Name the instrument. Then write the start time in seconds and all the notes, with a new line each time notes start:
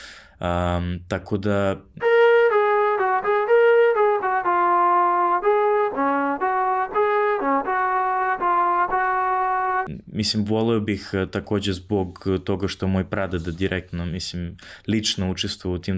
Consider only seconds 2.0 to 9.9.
trombone
2.01 A#4
2.50 G#4
2.98 F#4
3.23 G#4
3.47 A#4
3.95 G#4
4.21 F#4
4.44 F4
5.42 G#4
5.94 C#4
6.40 F#4
6.94 G#4
7.40 C#4
7.65 F#4
8.39 F4
8.90 F#4